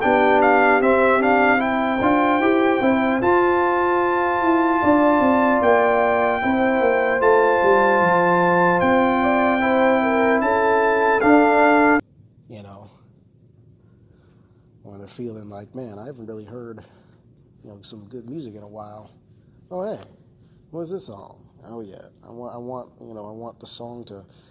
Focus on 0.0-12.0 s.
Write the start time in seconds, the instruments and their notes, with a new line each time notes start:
0.00 tuba B3, trombone D4, horn G4, trumpet G5
0.41 trumpet F5
0.80 tuba C4, trombone C4, trumpet E5
1.20 trombone D4, trumpet F5
1.57 trombone E4, horn C5, trumpet G5
2.00 tuba D4, trombone F4
2.39 tuba E4, trombone G4
2.81 tuba C4, trombone E4
3.21 tuba F4, trombone F4, trumpet A5
4.41 tuba E4
4.81 tuba D4, horn D5
5.19 tuba C4
5.61 tuba A#3, trumpet G5
6.41 tuba C4, trombone E4, horn C5
6.80 tuba A#3
7.20 tuba A3, trombone F4, trumpet A5
7.62 tuba G3
8.01 tuba F3
8.80 tuba C4, trumpet G5
9.21 horn D5
9.60 trombone E4, horn C5
10.02 horn A#4
10.41 tuba C#4, horn A4, trumpet A5
11.20 trombone D4, tuba D4, trumpet F5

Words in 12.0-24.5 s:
you know, when they're feeling like, man, I haven't really heard, you know, some good music in a while. Oh, hey, what's this song? Oh yeah, I want, I want, you know, I want the song to